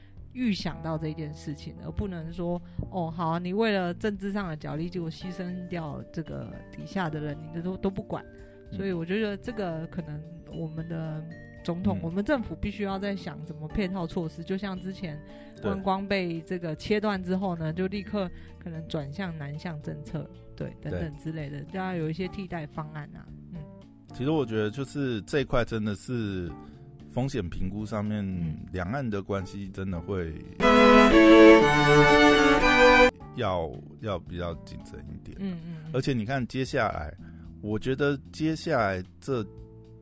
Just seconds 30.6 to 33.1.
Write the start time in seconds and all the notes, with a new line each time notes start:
30.60 G#3 B3 B4 E5
31.11 A3 E4 A4 C#5
31.59 D3 D4 F#5
32.09 D4
32.35 C#4
32.59 B3 B4 G5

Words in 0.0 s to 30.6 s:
预想到这件事情，而不能说哦，好啊，你为了政治上的角力，结果牺牲掉这个底下的人，你这都都不管，所以我觉得这个可能我们的。总统，我们政府必须要在想怎么配套措施，就像之前观光被这个切断之后呢，就立刻可能转向南向政策，对，等等之类的，都要有一些替代方案啊。嗯，其实我觉得就是这一块真的是风险评估上面，两岸的关系真的会